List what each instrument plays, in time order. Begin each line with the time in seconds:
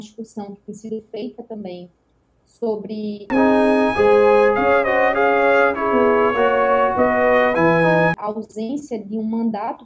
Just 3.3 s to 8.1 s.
3.30 tuba C4, trombone D#4, horn G#4, trumpet G#5
3.95 tuba G#3, trombone G#4, horn C5
4.55 tuba C#4, horn C#5, trumpet F5
4.83 trombone F#4, horn C5, trumpet D#5
5.14 trombone G#4, horn C#5, trumpet F5
5.74 trombone E4, horn G#4, trumpet C#5
5.92 tuba B3
6.34 tuba A#3, trombone F#4, horn C#5
6.95 tuba B3, horn B4, trumpet D#5
7.53 tuba E3, trombone E4, trumpet G#5
7.83 trombone D#4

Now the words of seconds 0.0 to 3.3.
discussão que tem sido feita também sobre